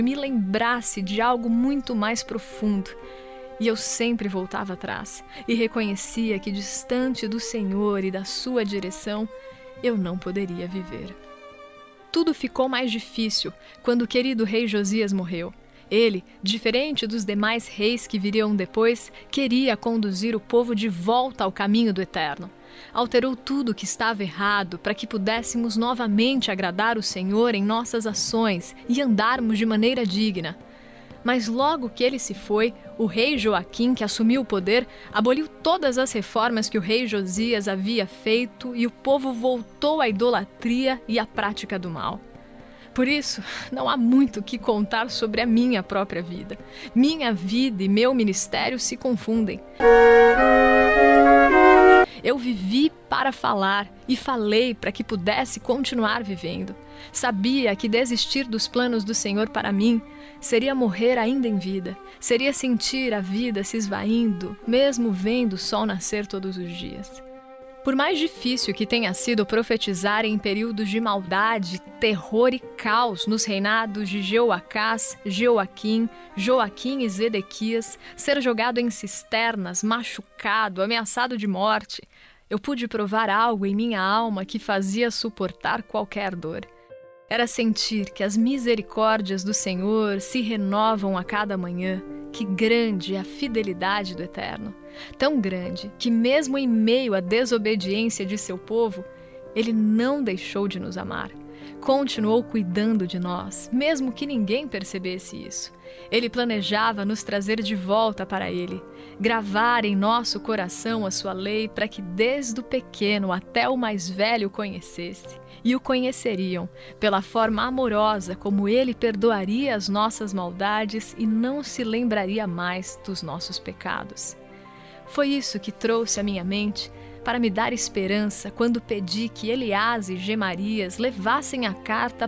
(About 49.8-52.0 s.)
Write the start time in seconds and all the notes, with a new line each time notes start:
49.80 A#3 A#4 C#5 F#5
50.34 C4 G#4 D#5
50.94 C#4 F5
51.24 C#5
51.48 D#4 F#4 C5 F#5
51.76 A#4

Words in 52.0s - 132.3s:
Eu vivi para falar e falei para que pudesse continuar vivendo. Sabia que desistir dos planos do Senhor para mim seria morrer ainda em vida, seria sentir a vida se esvaindo, mesmo vendo o sol nascer todos os dias. Por mais difícil que tenha sido profetizar em períodos de maldade, terror e caos nos reinados de Jeoacás, Jeoaquim, Joaquim e Zedequias, ser jogado em cisternas, machucado, ameaçado de morte, eu pude provar algo em minha alma que fazia suportar qualquer dor. Era sentir que as misericórdias do Senhor se renovam a cada manhã que grande é a fidelidade do Eterno, tão grande que, mesmo em meio à desobediência de seu povo, ele não deixou de nos amar. Continuou cuidando de nós, mesmo que ninguém percebesse isso. Ele planejava nos trazer de volta para Ele, gravar em nosso coração a Sua lei para que, desde o pequeno até o mais velho, o conhecesse e o conheceriam pela forma amorosa como ele perdoaria as nossas maldades e não se lembraria mais dos nossos pecados. Foi isso que trouxe à minha mente para me dar esperança quando pedi que Elias e Gemarias levassem a carta